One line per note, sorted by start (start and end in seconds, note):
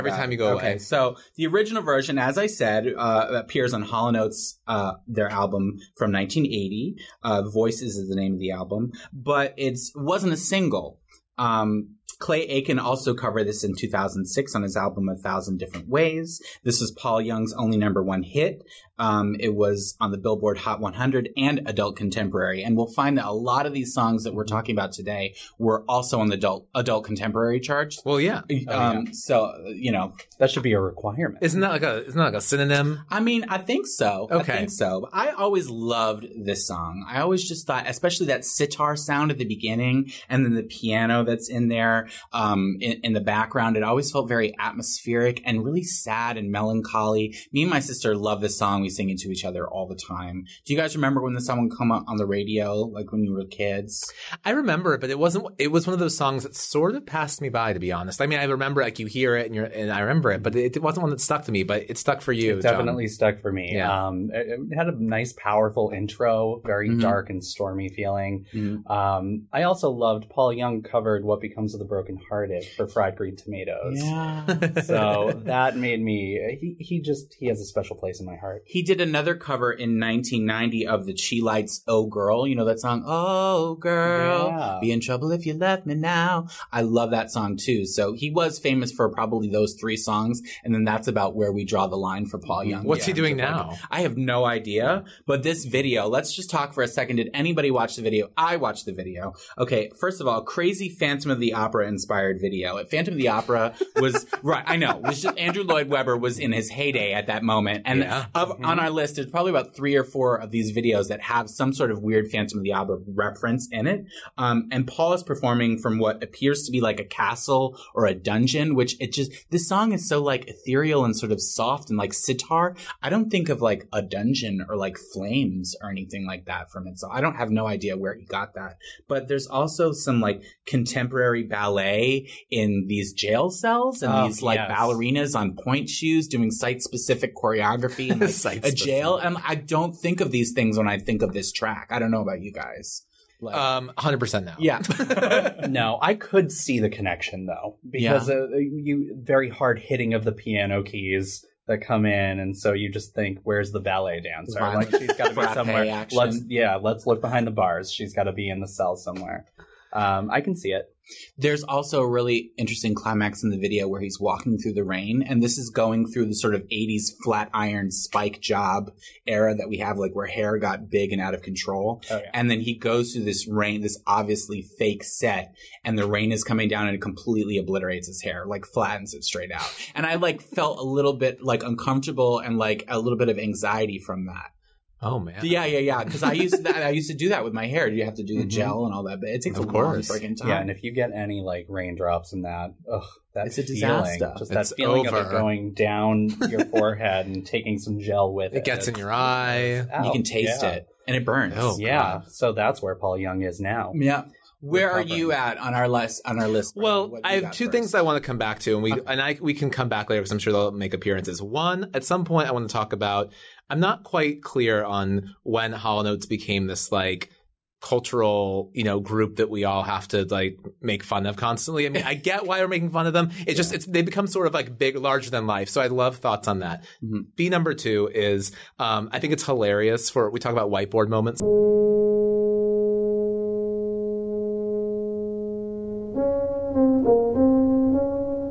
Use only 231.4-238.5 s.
231.40 236.14 G#3
236.14 236.73 C#4
236.73 237.03 C4
237.04 237.34 A#3
237.34 237.92 C4
237.92 238.50 C#4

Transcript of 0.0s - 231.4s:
every time you go okay, away. So the original version, as I said, uh, appears on Hall and Oates, uh, their album from 1980. Uh, Voices is the name of the album, but it's wasn't a single. Um, Clay Aiken also covered this in 2006 on his album A Thousand Different Ways. This was Paul Young's only number one hit. Um, it was on the Billboard Hot 100 and Adult Contemporary. And we'll find that a lot of these songs that we're talking about today were also on the adult, adult contemporary charts. Well, yeah. Um, so, you know, that should be a requirement. Isn't that like a isn't that like a synonym? I mean, I think so. Okay. I think so. I always loved this song. I always just thought, especially that sitar sound at the beginning and then the piano that's in there, um, in, in the background. It always felt very atmospheric and really sad and melancholy. Me and my sister love this song. We sing it to each other all the time. Do you guys remember when the song would come up on the radio, like when you were kids? I remember it, but it wasn't. It was one of those songs that sort of passed me by, to be honest. I mean, I remember like you hear it and you're and I remember it, but it, it wasn't one that stuck to me. But it stuck for you. It John. definitely stuck for me. Yeah. Um, it, it had a nice, powerful intro, very Mhm. dark and stormy feeling. Mhm. Um, I also loved Paul Young covered "What Becomes of the Broken Hearted" for Fried Green Tomatoes. Yeah. So that made me. He he just he has a special place in my heart. He did another cover in 1990 of the Chi-Lites "Oh Girl." You know that song, "Oh Girl, Yeah. be in trouble if you left me now." I love that song too. So he was famous for probably those three songs, and then that's about where we draw the line for Paul mm-hmm. Young. What's he doing now? Young. I have no idea. But this video, let's just talk for a second. Did anybody watch the video? I watched the video. Okay, first of all, crazy Phantom of the Opera inspired video. Phantom of the Opera was right. I know. Was just Andrew Lloyd Webber was in his heyday at that moment, and Yeah. of, on our list, there's probably about three or four of these videos that have some sort of weird Phantom of the Opera reference in it. Um, and Paul is performing from what appears to be like a castle or a dungeon, which it just, this song is so like ethereal and sort of soft and like sitar. I don't think of like a dungeon or like flames or anything like that from it. So I don't have no idea where he got that. But there's also some like contemporary ballet in these jail cells and Oh, these like yes. ballerinas on point shoes doing site specific choreography in like, a Site-specific. jail. And I don't think of these things when I think of this track. I don't know about you guys. Like, Um, hundred percent now. yeah. no, I could see the connection though, because uh, you very hard hitting of the piano keys that come in, and so you just think, "Where's the ballet dancer? Violent Like she's got to be somewhere." Let's yeah, let's look behind the bars. She's got to be in the cell somewhere. Um, I can see it. There's also a really interesting climax in the video where he's walking through the rain, and this is going through the sort of 80s flat iron spike job era that we have, like where hair got big and out of control. Oh, yeah. And then he goes through this rain, this obviously fake set, and the rain is coming down and it completely obliterates his hair, like flattens it straight out. And I like felt a little bit like uncomfortable and like a little bit of anxiety from that. Oh man. Yeah, yeah, yeah. Because I used that, I used to do that with my hair. You have to do the Mhm. gel and all that, but it takes Of a course. long freaking time. Yeah, and if you get any like raindrops in that, ugh, that It's a feeling, disaster. just It's that feeling of it going down your forehead and taking some gel with it. It gets in your eye. it's you can taste Yeah. it, and it burns. Oh, Yeah, so that's where Paul Young is now. yeah. Where are you at on our list? On our list? Well, I have got two first? things I want to come back to, and we and I we can come back later because I'm sure they'll make appearances. One, at some point, I want to talk about. I'm not quite clear on when Hall and Oates became this like cultural, you know, group that we all have to like make fun of constantly. I mean, I get why we're making fun of them. It's just it's they become sort of like big, larger than life. So I love thoughts on that. Mhm. B number two is um, I think it's hilarious for we talk about whiteboard moments